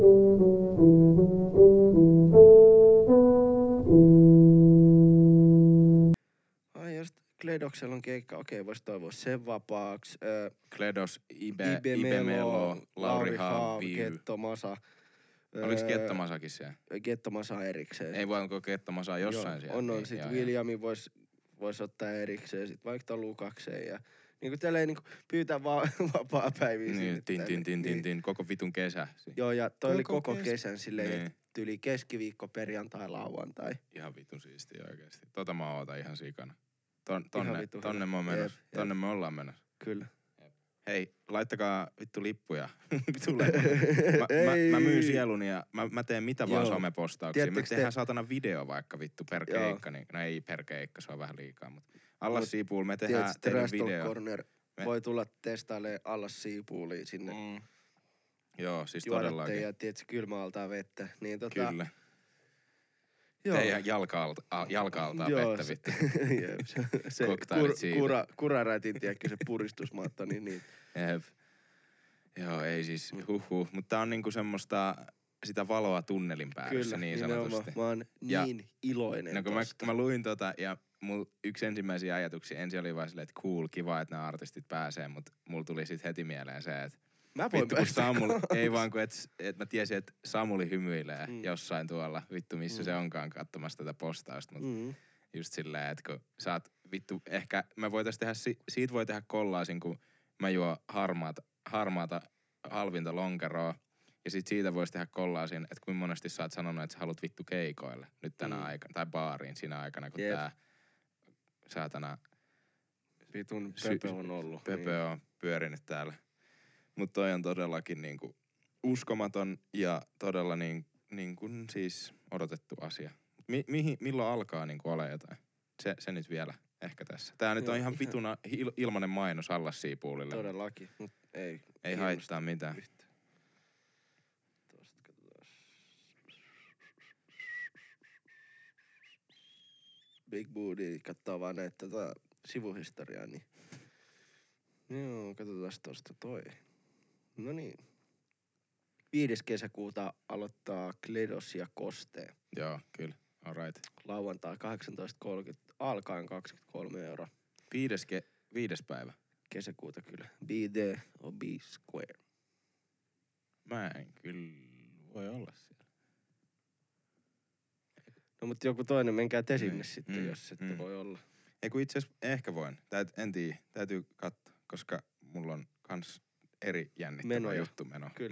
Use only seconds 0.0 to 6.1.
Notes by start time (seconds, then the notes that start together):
0.00 G3
0.38 F#3
0.77 E3
1.15 F#3
1.55 G3
1.93 E3
2.32 A3
3.07 B3
3.89 E3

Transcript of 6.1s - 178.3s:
ai just Kledoksella on keikka, okei, voisi toivoa sen vapaaksi. Ö, Kledos, Ibe, Ibe, Ibe Melo, Lauri Lauri Haav, Haav, Viivy. Getto Masa. Oliko Ö, Kettomasakin siellä? Getto Masa erikseen. Ei vaan onko Kettomasa jossain Joo, siellä? On, on. Niin, Sitten joo, joo. Williami voisi vois ottaa erikseen, sit vaikka Lukakseen. Ja niin kuin tälleen niin kuin pyytää vaan vapaa päiviä Niin, tin, tin, tin, tin, Niin. tin, koko vitun kesä. Joo, ja toi oli Koko koko kes- kesän silleen, Niin. tyli keskiviikko, perjantai, lauantai. Ihan vitun siistiä oikeesti. Tota mä ootan ihan sikana. Ton, tonne, vitun tonne mä menossa. Tonne me ollaan menossa. Kyllä. Hei, laittakaa vittu lippuja. lippuja. mä, mä, mä, myyn sieluni ja mä, mä teen mitä vaan Joo. somepostauksia. Me Tiedättekö te- tehdään saatana video vaikka vittu per Joo. keikka. Niin, no ei per keikka, se on vähän liikaa. Mutta alla Mut siipuul me tehdään Tiedätkö, teidän video. Corner Me- voi tulla testailemaan allas siipuuliin sinne. Mm. Joo, siis Juoda todellakin. ja tiedätkö, kylmäaltaa vettä. Niin tota, Kyllä. Joo. Teidän jalka-alta, a, jalka-altaa Joo, vettä vittu. Se, se kur, kura, kurarätin, tiedätkö, se puristusmatta, niin, niin Jep. Joo, ei siis huhhuh. Mutta tää on niinku semmoista sitä valoa tunnelin päässä kyllä, niin sanotusti. Mä oon Ja- niin iloinen No kun mä, tosta. mä luin tota ja mul yksi ensimmäisiä ajatuksia ensin oli vaan silleen, että cool, kiva, että nämä artistit pääsee, mutta mulla tuli sit heti mieleen se, että Mä voin vittu kun Samuli, ei vaan kun et, et mä tiesin, että Samuli hymyilee Mm. jossain tuolla, vittu missä mm. se onkaan katsomassa tätä postausta, mutta mm. Just silleen, että kun sä oot vittu, ehkä me voitais tehdä, si- siitä voi tehdä kollaasin, kun mä juo harmaata, harmaata halvinta lonkeroa, ja sit siitä voisi tehdä kollaasin, että kuinka monesti sä oot sanonut, että sä haluat vittu keikoille nyt tänä Mm. aikana, tai baariin siinä aikana, kun Jep. tää saatana Vitun Pepe on ollut. Pepe niin. on pyörinyt täällä. Mutta toi on todellakin niinku uskomaton ja todella niin, niin kuin siis odotettu asia. Mi- mihin, milloin alkaa niinku ole jotain? Se, se nyt vielä ehkä tässä. Tää nyt on ihan vituna il, ilmanen mainos Allas Siipuulille. Todellakin, mutta ei. Ei haittaa mitään. katsotaan. Big Booty katsoo vaan näitä tota, sivuhistoriaa, niin... Joo, katsotaan tosta toi. No niin. 5. kesäkuuta aloittaa Kledos ja Koste. Joo, kyllä. Alright. Lauantai 18.30 alkaen 23 euroa. Viides, ke, viides päivä. Kesäkuuta kyllä. Be there or be square. Mä en kyllä voi olla siellä. No mutta joku toinen, menkää te sinne Niin. sitten, Mm, jos ette mm. voi olla. Ei kun itse asiassa ehkä voin. Täyt, en tiedä. Täytyy katsoa, koska mulla on kans eri jännittävä juttu meno, Kyllä.